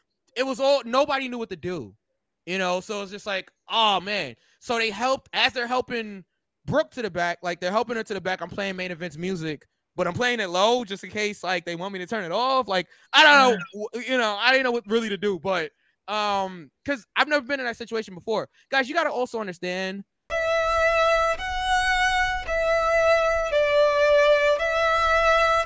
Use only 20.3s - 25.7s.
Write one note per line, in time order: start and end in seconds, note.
20.30 21.37 E5
21.38 22.45 F#5
22.47 23.51 E5
23.51 24.59 D5
24.59 25.65 E5